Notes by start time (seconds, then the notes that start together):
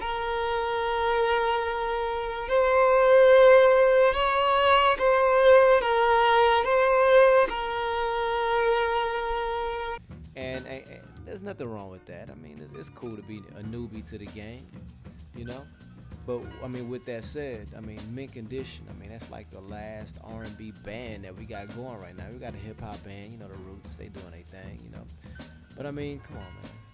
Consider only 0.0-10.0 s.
0.00 A#4
2.48 C5
4.14 C#5
4.98 C5
5.81 A#4
6.64 C5
7.48 A#4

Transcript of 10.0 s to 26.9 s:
and, and- and there's nothing wrong with that. I mean, it's, it's cool to be a newbie to the game, you know. But I mean, with that said, I mean, Mint Condition. I mean, that's like the last R&B band that we got going right now. We got a hip hop band, you know, the Roots. They doing their thing, you know. But I mean, come on, man.